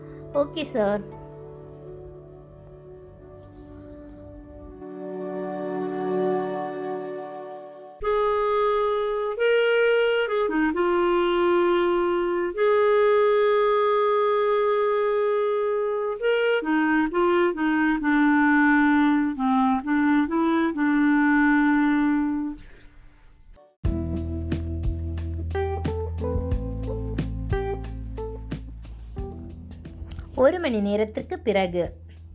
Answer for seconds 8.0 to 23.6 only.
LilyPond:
\new Staff \with { instrumentName = "clarinet" } { \time 4/4 \tempo 4 = 132 gis'2. ais'4~ | ais'4 gis'8 dis'8 f'2~ | f'2 gis'2~ | gis'1~ |
gis'2 ais'4 dis'4 | f'4 dis'4 d'2~ | d'4 c'4 d'4 e'4 | d'1 | }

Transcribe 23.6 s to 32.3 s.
ஒரு மணி நேரத்திற்கு பிறகு.